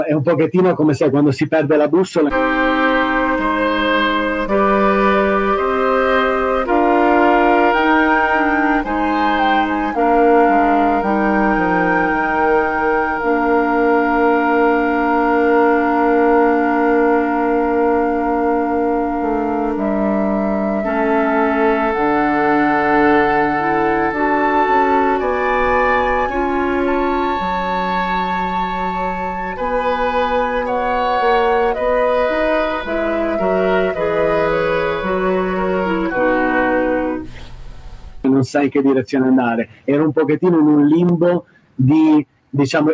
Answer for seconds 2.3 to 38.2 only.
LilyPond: <<
  \new Staff \with { instrumentName = "flute" } { \time 4/4 \tempo 4 = 55 c''2 d''4 dis''4 | f''4 g''4 gis''8 g''16 gis''16 f''4 | g''2 f''2~ | f''1 |
e''2 fis''2 | a''4 gis''4. a''4.~ | a''4 gis''4 fis''4 dis''4 | e''4 dis''8 cis''4. b'4 | }
  \new Staff \with { instrumentName = "oboe" } { \time 4/4 g'4 c''4 b'4 c''4 | ais'2 c''4 ais'4~ | ais'1~ | ais'1~ |
ais'4 a'2.~ | a'4 d''4 cis''2~ | cis''4 b'4 cis''4 b'4~ | b'8 ais'8 b'4. ais'8 fis'4 | }
  \new Staff \with { instrumentName = "clarinet" } { \time 4/4 dis'2 g'2 | f'4 dis'8 d'8 dis'4 d'4 | dis'2 d'2~ | d'1~ |
d'4 cis'4 d'4. e'8 | fis'2 f'4 fis'4~ | fis'1 | e'8 fis'8 gis'4 fis'8. e'16 dis'4 | }
  \new Staff \with { instrumentName = "bassoon" } { \time 4/4 c'4 gis4 g4 c'4 | d'4 dis'4 gis4 ais8 gis8 | g8 f8 dis4 ais2~ | ais2.~ ais8 a8 |
g4 a4 d2 | d'8 cis'8 b4 cis'4 fis4~ | fis4 b4. ais8 b8 dis'8 | gis8 fis8 e4 fis4 b,4 | }
>>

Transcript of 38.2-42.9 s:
e non sai in che direzione andare, ero un pochettino in un limbo di diciamo,